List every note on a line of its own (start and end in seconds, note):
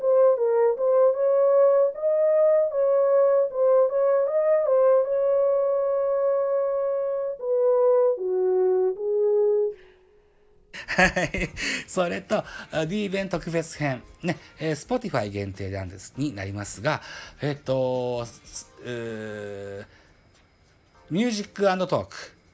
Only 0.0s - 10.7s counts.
0.00 0.37 C5
0.37 0.76 A#4
0.77 1.14 C5
1.14 1.92 C#5
1.94 2.71 D#5
2.71 3.49 C#5
3.50 3.89 C5
3.89 4.27 C#5
4.27 4.66 D#5
4.66 5.04 C5
5.04 7.38 C#5
7.39 8.17 B4
8.17 8.95 F#4
8.95 9.73 G#4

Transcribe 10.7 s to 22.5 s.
はい。それと、D 弁特別編。ね、えー、Spotify 限定なんです、になりますが、えっ、ー、と、ミュージックトーク